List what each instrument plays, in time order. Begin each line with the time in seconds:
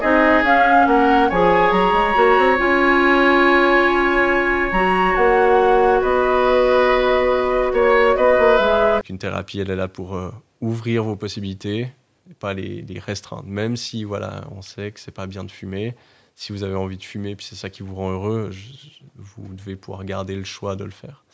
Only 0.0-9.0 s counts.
0.00 bassoon C4, clarinet D#4, oboe G#4, flute D#5
0.42 bassoon C#4, clarinet C#4, flute F5
0.86 bassoon A#3, oboe A#4, flute F#5
1.29 bassoon F3, clarinet G#4, oboe C#5, flute G#5
1.71 bassoon F#3, flute A#5
1.92 bassoon G#3
2.13 bassoon A#3, clarinet F#4
2.37 bassoon C4
2.57 bassoon C#4, clarinet F4, flute G#5
4.71 bassoon F#3, clarinet F#4, flute A#5
5.15 bassoon A#3, flute F#5
6.01 bassoon B3, oboe B4, flute D#5
7.72 bassoon A#3, oboe C#5, flute C#5
8.16 bassoon B3, oboe B4, flute D#5
8.38 bassoon A#3
8.57 bassoon G#3, clarinet G#4, flute E5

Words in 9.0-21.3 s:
qu'une thérapie, elle est là pour euh, ouvrir vos possibilités et pas les, restreindre. Même si, voilà, on sait que c'est pas bien de fumer. Si vous avez envie de fumer, puis c'est ça qui vous rend heureux, vous devez pouvoir garder le choix de le faire.